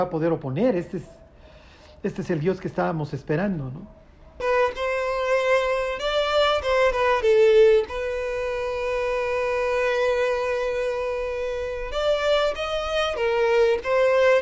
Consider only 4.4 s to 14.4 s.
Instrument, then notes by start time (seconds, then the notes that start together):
violin
4.40 B4
4.75 C5
5.99 D5
6.62 C5
6.91 B4
7.22 A4
7.88 B4
11.91 D5
12.55 D#5
13.16 A#4
13.83 C5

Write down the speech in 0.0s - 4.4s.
a poder oponer? Este es, este es el Dios que estábamos esperando, ¿no?